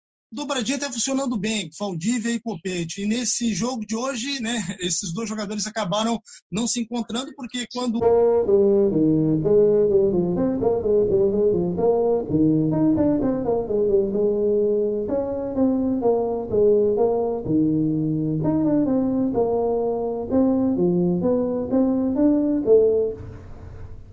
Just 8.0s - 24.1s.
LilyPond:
\new Staff \with { instrumentName = "tuba" } { \time 4/4 \tempo 4 = 127 ais4 g4 dis4 gis4 | g8 f8 c'8 ais8 gis8 g8 gis8 f8 | ais4 dis4 dis'8 d'8 c'8 ais8 | gis8 g8 gis2 cis'4 |
c'4 ais4 gis4 ais4 | dis2 dis'8 d'8 c'4 | ais2 c'4 f4 | b4 c'4 d'4 a4 | }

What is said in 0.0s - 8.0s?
dobradinha até funcionando bem, Valdívia e Copete. E nesse jogo de hoje, né, esses dois jogadores acabaram não se encontrando porque quando